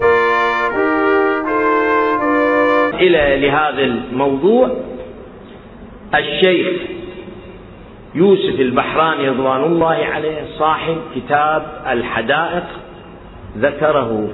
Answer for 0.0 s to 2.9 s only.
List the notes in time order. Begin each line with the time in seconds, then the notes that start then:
0.00 A#3 F4 A#4 D5
0.69 D#4 G4 A#4
0.75 G4
1.45 F4 A4 C5
2.18 D4 B4 D5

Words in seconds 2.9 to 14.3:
إلى لهذا الموضوع. الشيخ يوسف البحراني رضوان الله عليه صاحب كتاب الحدائق ذكره